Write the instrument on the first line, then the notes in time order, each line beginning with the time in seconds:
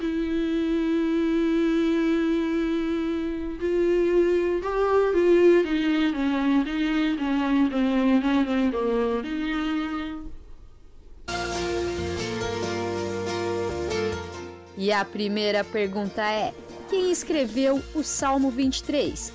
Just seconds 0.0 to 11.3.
viola
0.00 E4
3.59 F4
4.62 G4
5.13 F4
5.64 D#4
6.13 C#4
6.65 D#4
7.18 C#4
7.70 C4
8.21 C#4
8.45 C4
8.72 A#3
9.24 D#4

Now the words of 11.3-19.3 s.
E a primeira pergunta é: quem escreveu o Salmo 23?